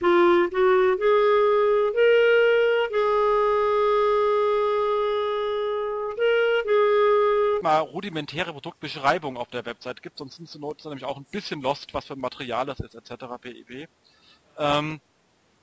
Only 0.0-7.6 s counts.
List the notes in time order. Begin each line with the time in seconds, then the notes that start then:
0.01 F4
0.51 F#4
0.97 G#4
1.93 A#4
2.90 G#4
6.17 A#4
6.64 G#4